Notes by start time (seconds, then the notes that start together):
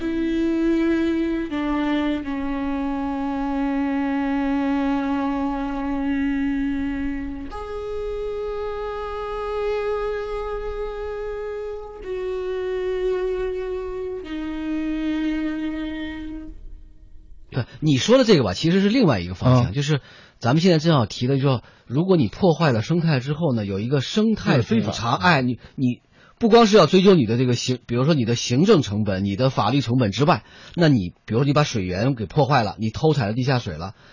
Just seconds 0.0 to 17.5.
0.00 E4
1.50 D4
2.24 C#4
7.50 G#4
12.03 F#4
14.23 D#4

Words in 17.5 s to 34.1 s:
对你说的这个吧，其实是另外一个方向，嗯、就是咱们现在正要提的，就说如果你破坏了生态之后呢，有一个生态非法查，哎，你你不光是要追究你的这个行，比如说你的行政成本、你的法律成本之外，那你比如说你把水源给破坏了，你偷采了地下水了。